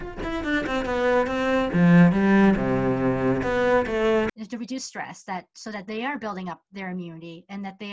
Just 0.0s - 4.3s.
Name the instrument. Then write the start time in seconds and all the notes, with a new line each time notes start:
cello
0.00 F4
0.23 E4
0.43 D4
0.66 C4
0.85 B3
1.26 C4
1.73 F3
2.12 G3
2.56 C3
3.42 B3
3.86 A3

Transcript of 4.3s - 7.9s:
to reduce stress that so that they are building up their immunity and that they